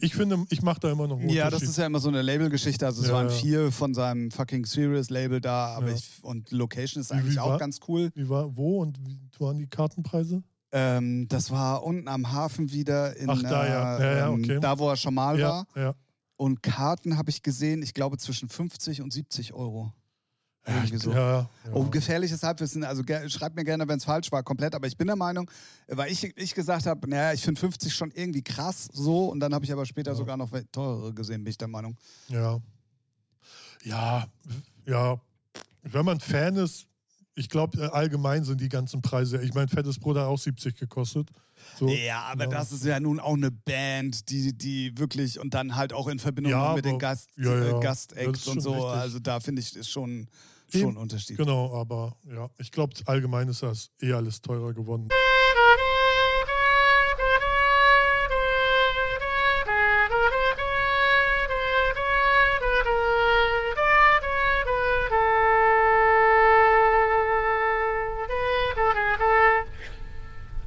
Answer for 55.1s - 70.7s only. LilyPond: \new Staff \with { instrumentName = "oboe" } { \time 4/4 \tempo 4 = 132 c''4 ais'8 c''4. cis''4~ | cis''8 c''8 cis''2 c''4~ | c''4 cis''4 gis'4 ais'8 c''8 | cis''2 c''4 cis''4~ |
cis''8 b'8 ais'2 d''4 | cis''4 b'4 a'2~ | a'1~ | a'4 b'4 a'8 gis'8 a'4 | }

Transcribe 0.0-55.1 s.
Ich finde, ich mache da immer noch einen ja, das ist ja immer so eine Labelgeschichte. Also es Ja, waren ja. vier von seinem fucking Serious Label da, aber Ja. ich und Location ist eigentlich wie auch war- ganz cool. Wie war, wo und wie waren die Kartenpreise? Ähm, das war unten am Hafen wieder in Ach, da, ja. äh, Ja, ähm, okay. da, wo er schon mal war. Und Karten habe ich gesehen, ich glaube zwischen 50 und 70 Euro. Ja, ich, so. ja, ja. Um gefährliches Halbwissen, also schreibt mir gerne, wenn es falsch war, komplett. Aber ich bin der Meinung, weil ich, ich gesagt habe, naja, ich finde 50 schon irgendwie krass so. Und dann habe ich aber später sogar noch teurere gesehen, bin ich der Meinung. Ja. Ja, ja. Wenn man Fan ist, ich glaube, allgemein sind die ganzen Preise. Ich meine, Fettes hat auch 70 gekostet. So. Ja, aber Ja. das ist ja nun auch eine Band, die, die wirklich und dann halt auch in Verbindung Ja, mit den aber- Gast, ja, ja. äh, Gastacts und so. richtig. Also da finde ich, ist schon, schon ein Unterschied. Genau, aber ja, ich glaube, allgemein ist das eh alles teurer geworden.